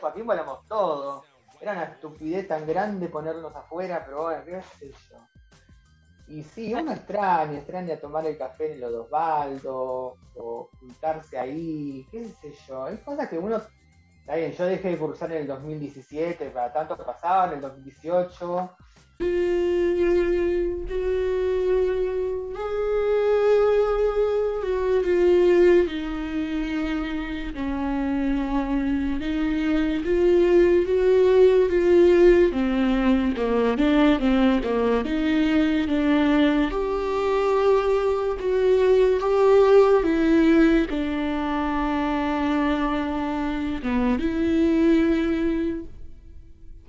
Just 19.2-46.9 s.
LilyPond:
\new Staff \with { instrumentName = "viola" } { \time 4/4 \tempo 4 = 72 f'2 fis'2 | gis'2~ gis'8 fis'8 f'4 | dis'2 cis'2 | dis'4 f'4 fis'4 f'4 |
c'4 ais8 d'8 c'8 ais8 dis'4 | d'4 g'2 fis'4 | g'4 e'4 d'2~ | d'4. b8 e'2 | }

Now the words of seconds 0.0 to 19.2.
Joaquín, volamos todo. Era una estupidez tan grande ponernos afuera, pero bueno, qué sé yo. Y sí, uno extraña, extraña tomar el café en el Osvaldo, o juntarse ahí, qué sé yo. Hay cosas que uno Está bien, yo dejé de cursar en el 2017, para tanto pasaba en el 2018